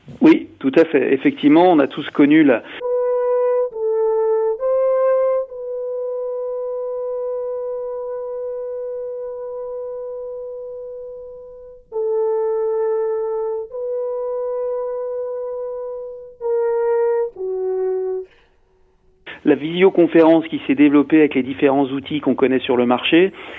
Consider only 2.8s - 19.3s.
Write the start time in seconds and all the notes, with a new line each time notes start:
2.80 B4
3.71 A4
4.59 C5
5.48 B4
11.91 A4
13.70 B4
16.40 A#4
17.35 F#4